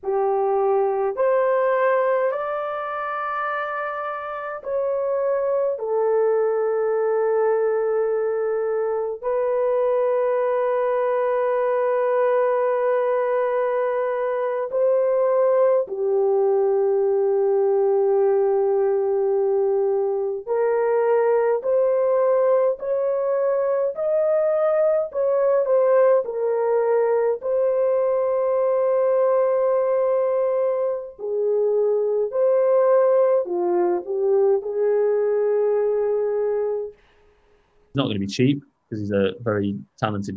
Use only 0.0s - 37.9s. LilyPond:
\new Staff \with { instrumentName = "horn" } { \time 4/4 \tempo 4 = 52 g'4 c''4 d''2 | cis''4 a'2. | b'1~ | b'8. c''4 g'2~ g'16~ |
g'4.~ g'16 ais'4 c''4 cis''16~ | cis''8. dis''4 cis''8 c''8 ais'4 c''16~ | c''2. gis'4 | c''4 f'8 g'8 gis'2 | }